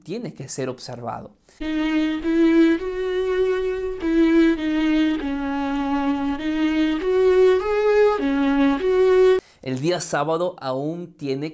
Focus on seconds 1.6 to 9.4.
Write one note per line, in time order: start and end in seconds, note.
1.60 2.20 D#4
2.23 2.78 E4
2.78 3.98 F#4
4.01 4.57 E4
4.57 5.17 D#4
5.20 6.38 C#4
6.38 6.98 D#4
7.01 7.60 F#4
7.60 8.18 G#4
8.18 8.78 C#4
8.79 9.39 F#4